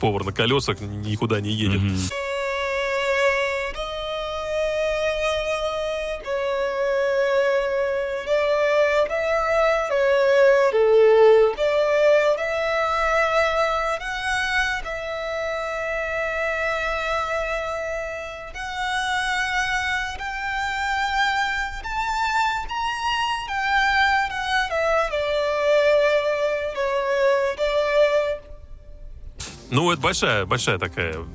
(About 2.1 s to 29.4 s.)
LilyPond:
\new Staff \with { instrumentName = "violin" } { \time 4/4 \tempo 4 = 73 cis''2 dis''2~ | dis''4 cis''2~ cis''8 d''8~ | d''8 e''4 cis''4 a'4 d''8~ | d''8 e''2 fis''4 e''8~ |
e''1 | fis''2 g''2 | a''4 ais''4 g''4 fis''8 e''8 | d''2 cis''4 d''4 | }